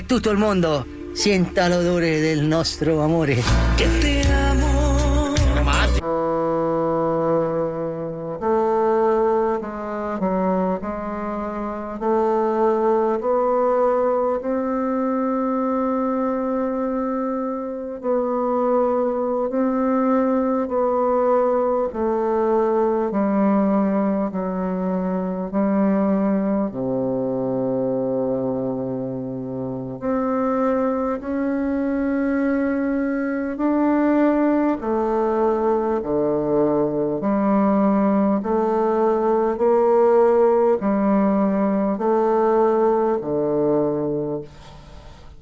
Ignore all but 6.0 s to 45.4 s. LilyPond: \new Staff \with { instrumentName = "bassoon" } { \time 4/4 \tempo 4 = 50 e2 a4 gis8 fis8 | gis4 a4 b4 c'4~ | c'2 b4~ b16 c'8.~ | c'16 b4 a4 g4 fis8.~ |
fis16 g4 c2~ c8. | c'4 cis'2 d'4 | a4 d4 g4 a4 | ais4 g4 a4 d4 | }